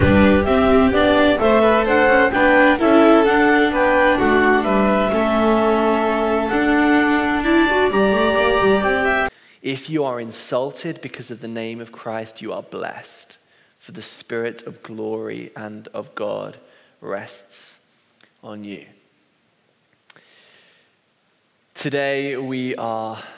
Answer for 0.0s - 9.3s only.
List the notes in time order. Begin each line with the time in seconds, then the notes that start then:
0.00 G3 D4 G4 B4
0.44 C4 E5
0.91 B3 D4 D5
1.38 A3 A4 C5 E5
1.61 B4
1.84 D4 C5 F#5
2.07 C#4
2.31 B3 D4 B4 G5
2.78 C#4 E4 A4 E5
3.25 D4 F#5
3.70 B3 B4 G5
4.18 A3 F#4 F#5
4.62 G3 B4 E5
5.10 A3 C#4 A4
6.48 D4 F#5
7.43 E4 D5 A5
7.70 F#4
7.90 G3 G4 A#5
8.12 A3
8.36 A#3
8.59 G3
8.82 C4 G5
9.04 E5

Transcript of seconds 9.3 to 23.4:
If you are insulted because of the name of Christ, you are blessed, for the Spirit of glory and of God rests on you. Today we are